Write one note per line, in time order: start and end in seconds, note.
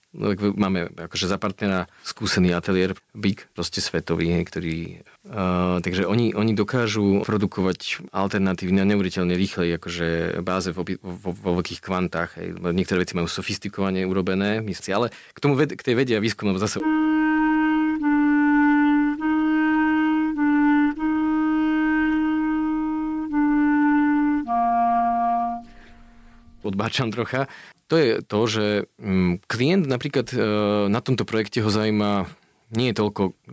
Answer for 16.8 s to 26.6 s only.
16.80 17.98 D#4
17.98 19.16 D4
19.17 20.33 D#4
20.33 20.92 D4
20.96 23.29 D#4
23.29 24.44 D4
24.44 25.61 A#3